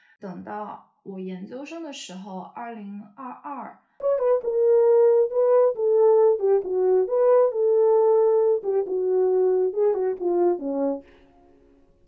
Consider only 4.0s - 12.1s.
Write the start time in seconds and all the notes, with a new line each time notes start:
4.00 C#5
4.19 B4
4.44 A#4
5.30 B4
5.75 A4
6.39 G4
6.64 F#4
7.07 B4
7.51 A4
8.63 G4
8.86 F#4
9.73 G#4
9.94 F#4
10.20 F4
10.59 C#4